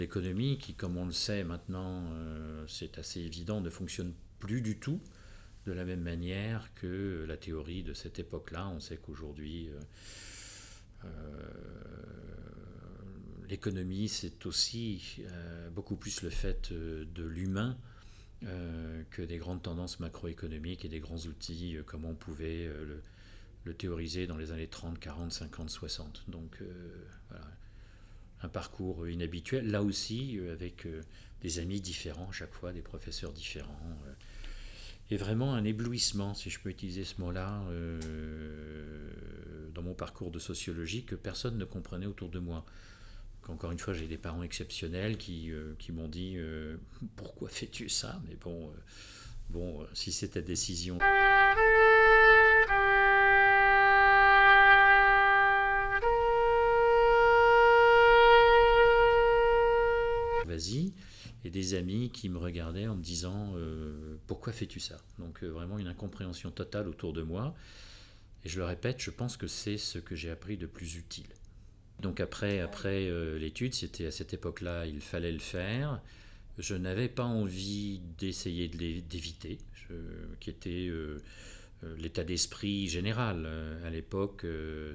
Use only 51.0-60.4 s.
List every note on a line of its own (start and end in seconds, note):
51.00 51.55 G4
51.55 52.66 A4
52.68 56.01 G4
56.02 60.44 A#4